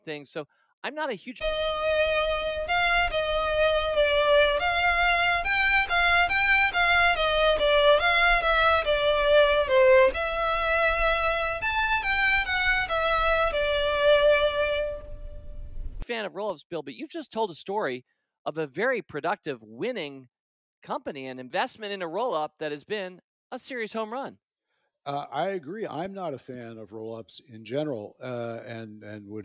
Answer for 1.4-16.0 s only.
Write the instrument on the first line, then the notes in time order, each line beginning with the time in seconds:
violin
1.40 D#5
2.67 F5
3.10 D#5
3.95 D5
4.59 F5
5.44 G5
5.89 F5
6.28 G5
6.73 F5
7.15 D#5
7.59 D5
7.99 F5
8.42 E5
8.84 D5
9.68 C5
10.14 E5
11.61 A5
12.02 G5
12.45 F#5
12.89 E5
13.52 D5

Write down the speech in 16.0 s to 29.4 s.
fan of roll ups, Bill, but you've just told a story of a very productive, winning company and investment in a roll up that has been a serious home run. Uh, I agree. I'm not a fan of roll ups in general, uh, and and would